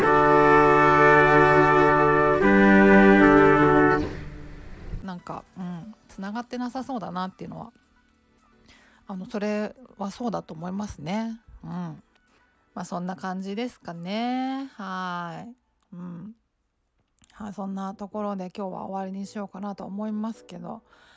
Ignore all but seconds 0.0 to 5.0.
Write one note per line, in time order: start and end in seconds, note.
0.00 2.40 D3
0.00 2.42 F#4
0.00 2.40 A4
0.00 2.42 D5
2.40 3.21 G3
2.40 4.02 D4
2.40 3.60 G4
2.40 3.21 B4
3.21 4.01 D3
3.21 4.00 A4
3.62 4.02 F#4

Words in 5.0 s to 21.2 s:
なんかうんつながってなさそうだなっていうのは。あのそれはそうだと思いますね。うん。まあそんな感じですかね。はい。うん。はいそんなところで今日は終わりにしようかなと思いますけど。